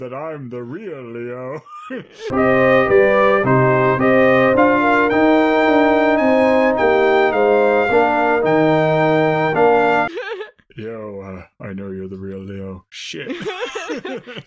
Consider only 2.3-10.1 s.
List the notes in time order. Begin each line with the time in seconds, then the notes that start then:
2.30 C4 G4 C5
2.36 D#5
2.85 G3 B4 D5
3.43 C3 D#4 G4 C5
3.97 C4 G4 C5 D#5
4.54 D4 F4 F5
4.80 A#4
5.09 D#4 G5
5.67 D4
6.17 C4 G#5
6.24 C5
6.77 A#3 G4 G5
7.32 G#3 C5 F5
7.89 A#3 D4 A#4
8.41 D#3 D#4 G5
9.53 A#3 D4 F5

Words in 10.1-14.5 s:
Yo, uh, I know you're the real Leo. Shit.